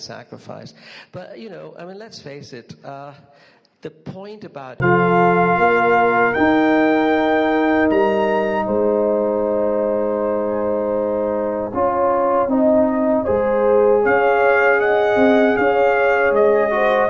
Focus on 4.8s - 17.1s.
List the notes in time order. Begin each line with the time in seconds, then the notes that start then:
4.80 F3 F4 A4 F5
5.57 A#3 A#4
6.33 D#4 G5
7.89 G3 A#5
8.65 G#3 C5 G#5
11.72 C#4 F4 C#5
12.47 C4 D#4 D#5
13.24 G#3 G#4 C5
14.02 C#4 C#5 F5
14.79 D#5 F#5
15.16 C4
15.56 C#4 C#5 F5
16.31 G#3 D#5
16.70 F#4 C5